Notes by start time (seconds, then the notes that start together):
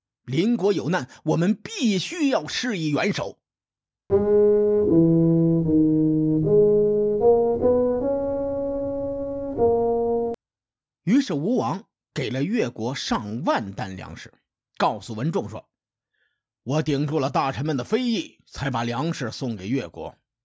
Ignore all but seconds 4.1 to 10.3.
4.10 G#3
4.89 E3
5.64 D#3
6.44 G#3
7.20 A#3
7.61 B3
8.00 C#4
9.58 A#3